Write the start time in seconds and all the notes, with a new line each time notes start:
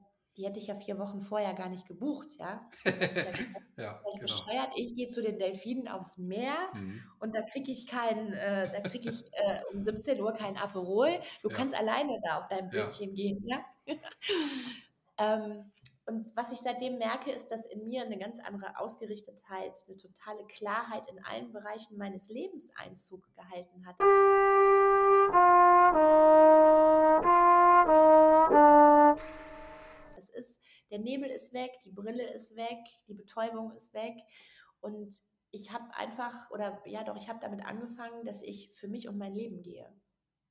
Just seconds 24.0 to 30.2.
24.00 G4
25.32 F4
25.93 D#4
27.22 F4
27.86 D#4
28.52 D4